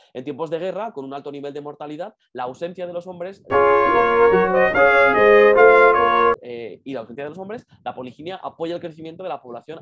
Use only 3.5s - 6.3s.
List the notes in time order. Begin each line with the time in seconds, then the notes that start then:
3.50 C#4 F4 G#4 C#5
3.91 A#3 A#4
4.30 F#3 F#4
4.50 C5 D#5
4.71 C#4 C#5 F5
4.77 G#4
5.14 G#3 C5 D#5
5.54 A3 F4 F5
5.93 A#3 A#4 C#5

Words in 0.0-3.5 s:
En tiempos de guerra, con un alto nivel de mortalidad, la ausencia de los hombres